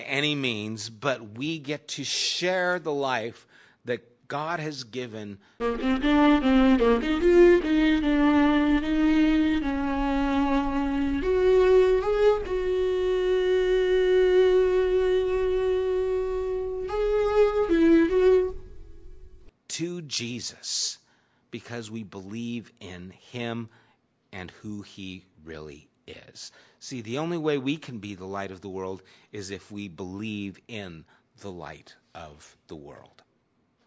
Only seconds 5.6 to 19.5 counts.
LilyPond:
\new Staff \with { instrumentName = "viola" } { \time 4/4 \tempo 4 = 149 ais8 c'8 d'4 c'4 ais8 dis'8 | f'4 dis'4 d'2 | dis'2 cis'2~ | cis'2 fis'2 |
gis'4 fis'2.~ | fis'1~ | fis'1 | gis'2 e'4 fis'4 | }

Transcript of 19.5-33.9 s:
to Jesus because we believe in him and who he really is. See, the only way we can be the light of the world is if we believe in the light of the world.